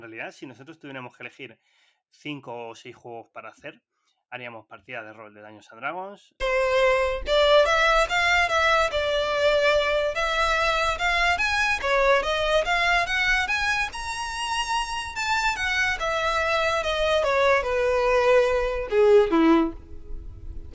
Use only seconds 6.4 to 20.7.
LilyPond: \new Staff \with { instrumentName = "violin" } { \time 4/4 \tempo 4 = 144 c''2 d''4 e''4 | f''4 e''4 d''2~ | d''4 e''2 f''4 | gis''4 cis''4 dis''4 f''4 |
fis''4 gis''4 ais''2~ | ais''4 a''4 fis''4 e''4~ | e''4 dis''4 cis''4 b'4~ | b'2 gis'4 e'4 | }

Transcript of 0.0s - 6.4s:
realidad, si nosotros tuviéramos que elegir cinco o seis juegos para hacer, haríamos partida de rol de Daños a Dragons,